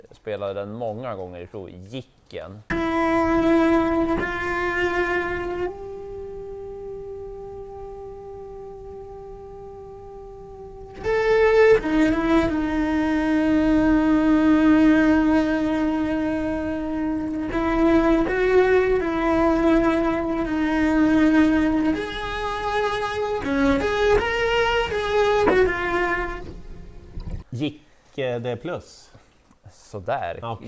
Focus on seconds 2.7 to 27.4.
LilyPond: \new Staff \with { instrumentName = "cello" } { \time 4/4 \tempo 4 = 81 e'2 f'2 | g'1~ | g'2.~ g'16 a'8.~ | a'16 dis'8 e'8 dis'2~ dis'8.~ |
dis'1 | e'4 fis'4 e'2 | dis'2 gis'2 | cis'8 gis'8 ais'4 gis'8. fis'16 f'4 | }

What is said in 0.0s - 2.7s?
Spelade den många gånger i fjol, Jicken.